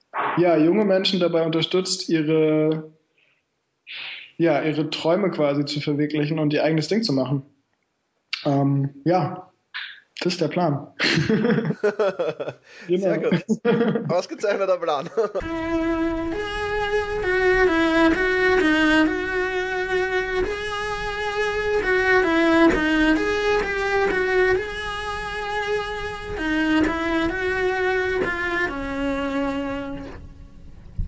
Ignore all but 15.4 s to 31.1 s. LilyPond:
\new Staff \with { instrumentName = "cello" } { \time 4/4 \tempo 4 = 131 e'2 gis'2 | fis'4 e'4 fis'4 dis'4 | fis'2. gis'4~ | gis'2 fis'4 e'4 |
dis'4 gis'4 g'4 fis'4 | gis'1 | dis'4 e'4 fis'2 | f'4 cis'2. | }